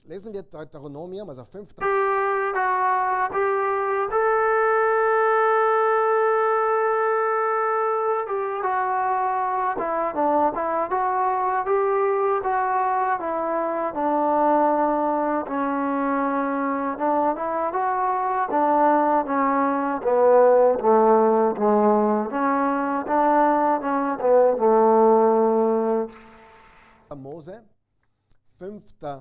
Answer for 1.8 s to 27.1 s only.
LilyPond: \new Staff \with { instrumentName = "trombone" } { \time 4/4 \tempo 4 = 79 g'4 fis'4 g'4 a'4~ | a'1~ | a'8 g'8 fis'4. e'8 d'8 e'8 | fis'4 g'4 fis'4 e'4 |
d'2 cis'2 | d'8 e'8 fis'4 d'4 cis'4 | b4 a4 gis4 cis'4 | d'4 cis'8 b8 a2 | }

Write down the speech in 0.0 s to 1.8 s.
Lesen wir Deuteronomium, also 5.